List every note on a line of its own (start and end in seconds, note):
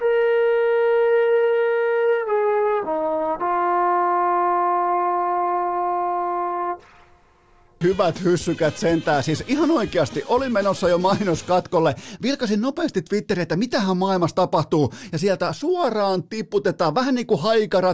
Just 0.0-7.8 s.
0.00 2.26 A#4
2.26 2.83 G#4
2.85 3.39 D#4
3.39 6.79 F4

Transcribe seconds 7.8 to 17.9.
hyvät hyssykät sentään, siis ihan oikeasti olin menossa jo mainoskatkolle. Vilkasin nopeasti Twitteriin, että mitähän maailmassa tapahtuu. Ja sieltä suoraan tiputetaan, vähän niin kuin haikara